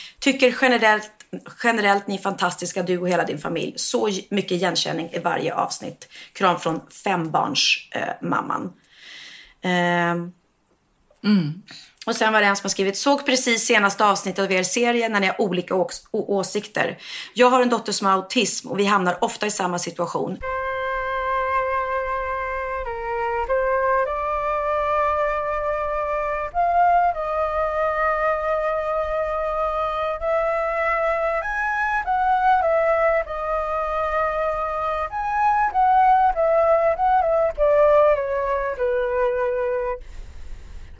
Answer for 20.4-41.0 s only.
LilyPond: \new Staff \with { instrumentName = "flute" } { \time 4/4 \tempo 4 = 98 c''1 | ais'4 c''4 d''2~ | d''2 f''4 dis''4~ | dis''1 |
e''2 gis''4 fis''4 | e''4 dis''2. | gis''4 fis''4 e''4 fis''8 e''8 | d''4 cis''4 b'2 | }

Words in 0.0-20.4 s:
Tycker generellt, generellt ni är fantastiska, du och hela din familj. Så mycket igenkänning i varje avsnitt. Kram från fembarnsmamman. eh, mamman. mm och sen var det en som har skrivit, såg precis senaste avsnittet av er serie när ni har olika åsikter. Jag har en dotter som har autism och vi hamnar ofta i samma situation.